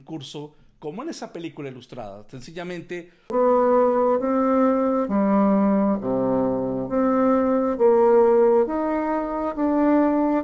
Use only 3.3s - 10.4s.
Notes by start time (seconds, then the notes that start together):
3.30 B3
4.19 C4
5.08 G3
6.00 C3
6.88 C4
7.77 A#3
8.66 D#4
9.55 D4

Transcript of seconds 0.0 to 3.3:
curso como en esa película ilustrada. Sencillamente,